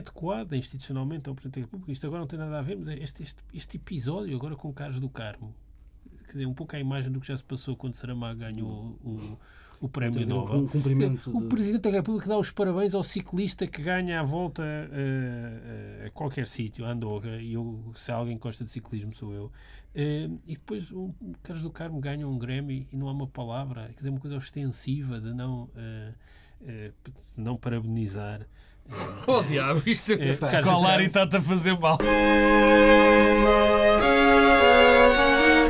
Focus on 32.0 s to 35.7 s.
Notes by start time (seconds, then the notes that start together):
32.00 G#3 D#4 C5 G#5
33.42 G#4 D#5
34.00 C#4 C#5 F5
34.58 B3
35.08 F#5
35.15 A#3 C#4
35.39 D#4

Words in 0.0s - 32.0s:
adequada institucionalmente ao Presidente da República. Isto agora não tem nada a ver, mas este, este, este episódio agora com Carlos do Carmo, quer dizer, um pouco a imagem do que já se passou quando Saramago ganhou o, o prémio Nobel. Um cumprimento o Presidente da República dá os parabéns ao ciclista que ganha a volta uh, uh, a qualquer sítio, a Andorra, e eu, se alguém gosta de ciclismo sou eu. Uh, e depois o Carlos do Carmo ganha um Grammy e não há uma palavra, quer dizer, uma coisa ostensiva de não, não parabenizar Oh, diabo, isto é, escolar e está-te a fazer mal,